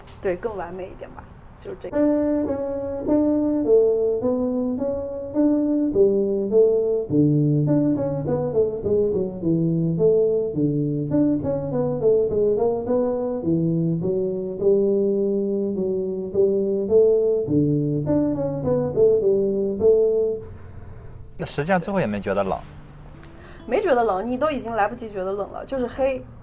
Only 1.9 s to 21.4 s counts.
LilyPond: \new Staff \with { instrumentName = "tuba" } { \time 4/4 \tempo 4 = 104 d'4 cis'4 d'4 a4 | b4 cis'4 d'4 g4 | a4 d4 d'8 cis'8 b8 a8 | gis8 fis8 e4 a4 d4 |
d'8 cis'8 b8 a8 gis8 ais8 b4 | e4 fis4 g2 | fis4 g4 a4 d4 | d'8 cis'8 b8 a8 g4 a4 | }